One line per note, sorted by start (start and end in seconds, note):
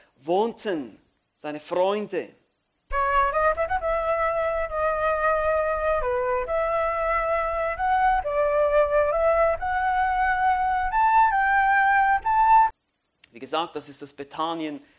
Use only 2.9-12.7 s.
2.91 3.32 C#5
3.32 3.54 D#5
3.56 3.67 E5
3.68 3.79 F#5
3.80 4.69 E5
4.69 6.01 D#5
6.01 6.46 B4
6.46 7.76 E5
7.76 8.21 F#5
8.24 9.12 D5
9.12 9.56 E5
9.59 10.91 F#5
10.91 11.31 A5
11.31 12.19 G5
12.24 12.68 A5